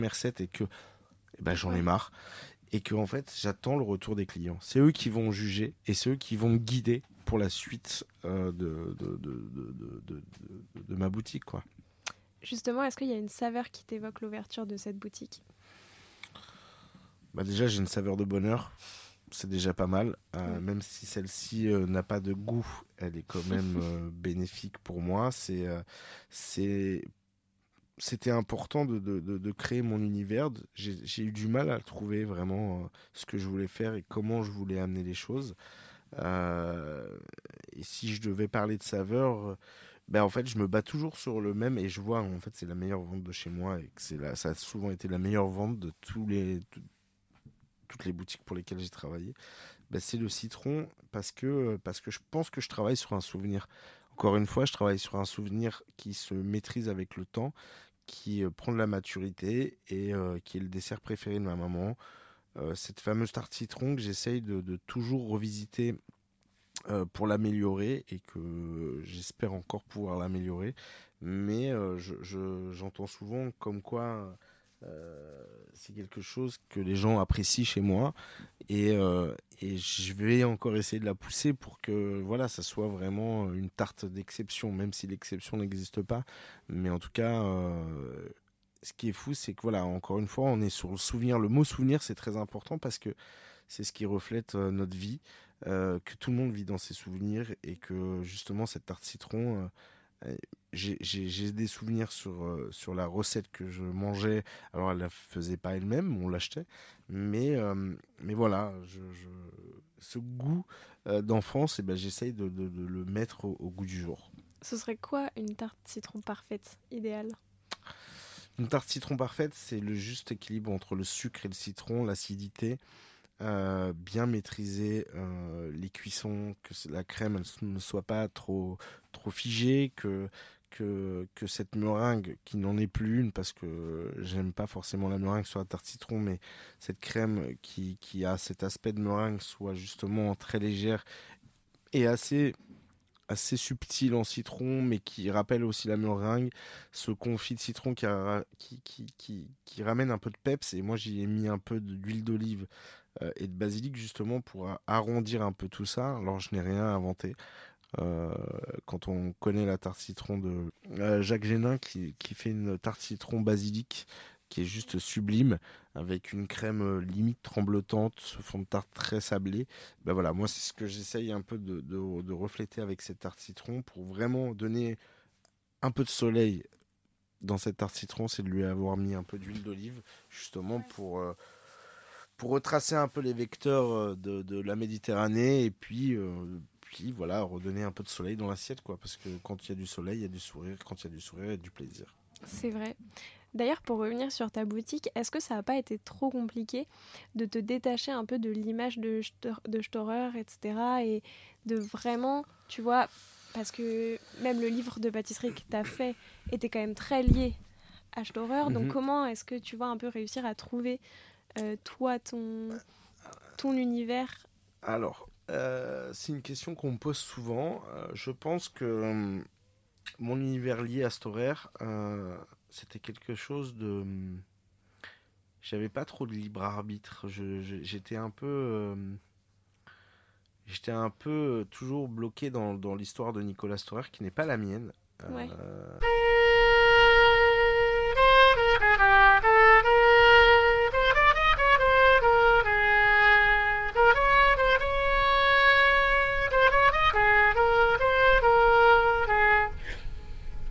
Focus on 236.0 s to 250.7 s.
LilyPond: \new Staff \with { instrumentName = "oboe" } { \time 4/4 \tempo 4 = 140 ais'1~ | ais'4 c''4 ais'8 gis'8 g'4 | a'4 ais'2~ ais'8 c''8 | d''8 dis''8 cis''8 c''4 ais'4 gis'8~ |
gis'2~ gis'8 ais'8 cis''4 | c''8 cis''2.~ cis''8~ | cis''8 c''8 cis''8 dis''8 gis'4 ais'4 | c''4 ais'2 gis'4 | }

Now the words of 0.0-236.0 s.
mes recettes et que eh ben, j'en ai marre et que en fait j'attends le retour des clients. C'est eux qui vont juger et c'est eux qui vont me guider pour la suite euh, de, de, de, ma boutique. Quoi. Justement, est-ce qu'il y a une saveur qui t'évoque l'ouverture de cette boutique? Bah Déjà, j'ai une saveur de bonheur. C'est déjà pas mal. Euh, même si celle-ci euh, n'a pas de goût, elle est quand même bénéfique pour moi. C'est c'est c'était important de, de, de, créer mon univers. J'ai eu du mal à trouver vraiment ce que je voulais faire et comment je voulais amener les choses. Euh, et si je devais parler de saveur, ben en fait, je me bats toujours sur le même et je vois, en fait, c'est la meilleure vente de chez moi et que c'est là, ça a souvent été la meilleure vente de les, toutes les boutiques pour lesquelles j'ai travaillé. Ben, c'est le citron parce que, parce que je pense que je travaille sur un souvenir. Encore une fois, je travaille sur un souvenir qui se maîtrise avec le temps, qui euh, prend de la maturité et euh, qui est le dessert préféré de ma maman. Euh, cette fameuse tarte citron que j'essaye de, toujours revisiter euh, pour l'améliorer et que j'espère encore pouvoir l'améliorer. Mais euh, j'entends souvent comme quoi c'est quelque chose que les gens apprécient chez moi et, je vais encore essayer de la pousser pour que voilà ça soit vraiment une tarte d'exception même si l'exception n'existe pas mais en tout cas ce qui est fou, c'est que voilà, encore une fois, on est sur le souvenir. Le mot souvenir, c'est très important parce que c'est ce qui reflète euh, notre vie, euh, que tout le monde vit dans ses souvenirs et que justement cette tarte citron, euh, j'ai des souvenirs sur sur la recette que je mangeais. Alors elle la faisait pas elle-même, on l'achetait, mais mais voilà, ce goût d'enfance, eh ben j'essaye de, de, le mettre au goût du jour. Ce serait quoi une tarte citron parfaite, idéale? Une tarte citron parfaite, c'est le juste équilibre entre le sucre et le citron, l'acidité, euh, bien maîtriser euh, les cuissons, que la crème ne soit pas trop trop figée, que que, que cette meringue, qui n'en est plus une parce que j'aime pas forcément la meringue sur la tarte citron, mais cette crème qui, qui a cet aspect de meringue soit justement très légère et assez assez subtil en citron, mais qui rappelle aussi la meringue. Ce confit de citron qui, ramène un peu de peps. Et moi, j'y ai mis un peu d'huile d'olive euh, et de basilic justement pour arrondir un peu tout ça. Alors, je n'ai rien inventé. Euh, quand on connaît la tarte citron de euh, Jacques Génin qui, qui fait une tarte citron basilic qui est juste sublime, avec une crème euh, limite tremblotante, ce fond de tarte très sablé. Ben voilà, moi c'est ce que j'essaye un peu de, de, refléter avec cette tarte citron pour vraiment donner un peu de soleil dans cette tarte citron, c'est de lui avoir mis un peu d'huile d'olive, justement pour, euh, pour retracer un peu les vecteurs euh, de, de la Méditerranée et puis, puis voilà, redonner un peu de soleil dans l'assiette, quoi. Parce que quand il y a du soleil, il y a du sourire, quand il y a du sourire, il y a du plaisir. C'est vrai. D'ailleurs, pour revenir sur ta boutique, est-ce que ça n'a pas été trop compliqué de te détacher un peu de l'image de, de Storer, etc. Et de vraiment, tu vois, parce que même le livre de pâtisserie que tu as fait était quand même très lié à Storer. Donc, mhm. comment est-ce que tu vas un peu réussir à trouver, euh, toi, ton, ton univers? Alors, euh, c'est une question qu'on me pose souvent. Euh, je pense que hum, mon univers lié à Storer c'était quelque chose de. J'avais pas trop de libre arbitre. J'étais un peu. Euh, j'étais un peu euh, toujours bloqué dans, dans l'histoire de Nicolas Storer, qui n'est pas la mienne. Euh,